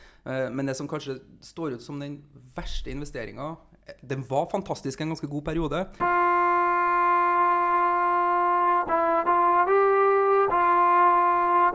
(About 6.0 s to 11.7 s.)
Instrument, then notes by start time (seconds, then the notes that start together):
trombone
6.00 F4
8.88 E4
9.26 F4
9.66 G4
10.50 F4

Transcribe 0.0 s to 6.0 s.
Eh, men det som kanskje står ut som den verste investeringa Den var fantastisk en ganske god periode.